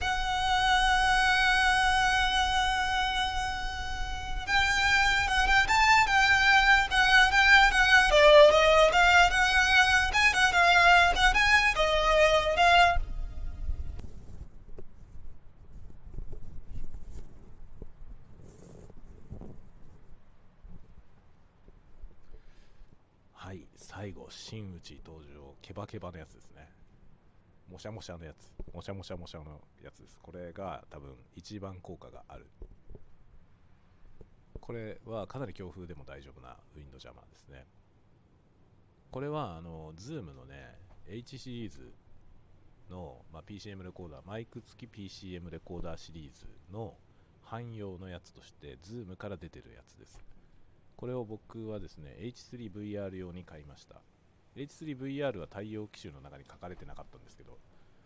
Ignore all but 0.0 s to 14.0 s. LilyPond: \new Staff \with { instrumentName = "violin" } { \time 4/4 \tempo 4 = 148 fis''1~ | fis''1~ | fis''2. g''4~ | g''4 fis''8 g''8 a''4 g''4~ |
g''4 fis''4 g''4 fis''4 | d''4 dis''4 f''4 fis''4~ | fis''4 gis''8 fis''8 f''4. fis''8 | gis''4 dis''2 f''4 | }